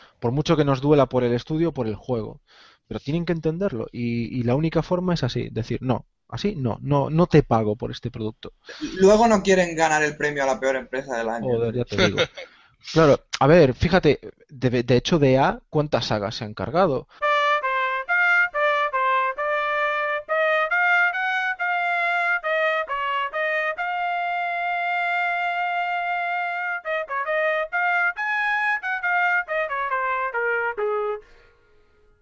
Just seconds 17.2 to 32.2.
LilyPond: \new Staff \with { instrumentName = "trumpet" } { \time 4/4 \tempo 4 = 137 d''4 c''4 f''4 d''4 | c''4 d''2 dis''4 | f''4 fis''4 f''2 | dis''4 cis''4 dis''4 f''4~ |
f''1~ | f''2 dis''8 cis''8 dis''4 | f''4 gis''4. fis''8 f''4 | dis''8 cis''8 c''4 ais'4 gis'4 | }